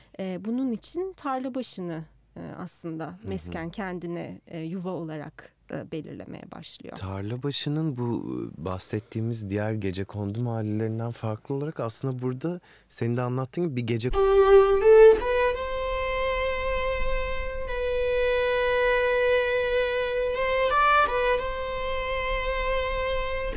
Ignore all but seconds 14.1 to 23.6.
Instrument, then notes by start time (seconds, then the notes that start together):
viola
14.13 G4
14.81 A4
15.20 B4
15.55 C5
17.67 B4
20.35 C5
20.70 D5
21.07 B4
21.39 C5